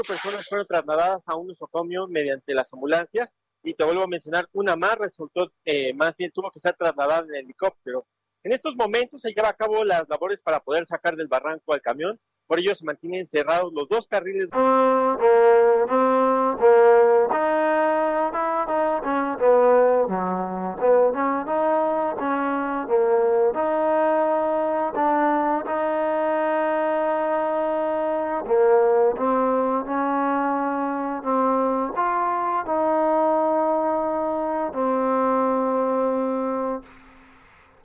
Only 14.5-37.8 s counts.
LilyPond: \new Staff \with { instrumentName = "trombone" } { \time 4/4 \tempo 4 = 86 c'4 ais4 c'4 ais4 | dis'4. e'8 dis'8 cis'8 b4 | fis4 b8 cis'8 dis'4 cis'4 | ais4 dis'2 d'4 |
dis'1 | ais4 c'4 cis'2 | c'4 f'4 dis'2~ | dis'4 c'2. | }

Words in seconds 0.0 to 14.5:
personas fueron trasladadas a un nosocomio mediante las ambulancias y te vuelvo a mencionar, una más resultó, eh, más bien tuvo que ser trasladada en helicóptero. En estos momentos se lleva a cabo las labores para poder sacar del barranco al camión, por ello se mantienen cerrados los dos carriles